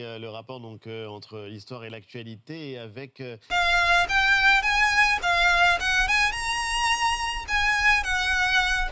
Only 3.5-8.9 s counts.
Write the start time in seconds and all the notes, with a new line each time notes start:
3.50 F5
4.08 G5
4.62 G#5
5.22 F5
5.80 F#5
6.08 G#5
6.32 A#5
7.48 G#5
8.03 F#5